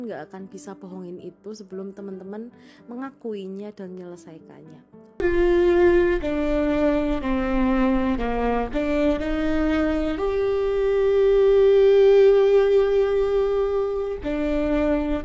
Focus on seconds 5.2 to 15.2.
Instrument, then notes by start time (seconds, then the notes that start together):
viola
5.20 F4
6.21 D4
7.21 C4
8.18 A#3
8.73 D4
9.19 D#4
10.17 G4
14.23 D4